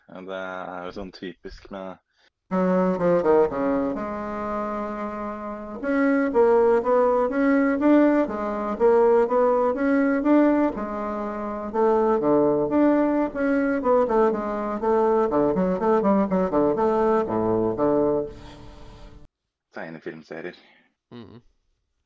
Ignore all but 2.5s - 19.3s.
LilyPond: \new Staff \with { instrumentName = "bassoon" } { \time 4/4 \tempo 4 = 122 fis4 f8 dis8 cis4 gis4~ | gis2~ gis8. cis'4 ais16~ | ais8. b4 cis'4 d'4 gis16~ | gis8. ais4 b4 cis'4 d'16~ |
d'8. gis2 a4 d16~ | d8. d'4~ d'16 cis'4 b8 a8 | gis4 a4 d8 fis8 a8 g8 | fis8 d8 a4 a,4 d4 | }